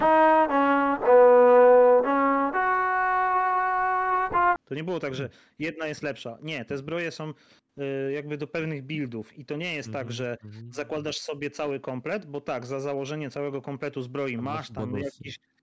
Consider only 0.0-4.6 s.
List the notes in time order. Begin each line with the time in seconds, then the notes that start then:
0.00 D#4
0.49 C#4
1.05 B3
2.03 C#4
2.53 F#4
4.33 F4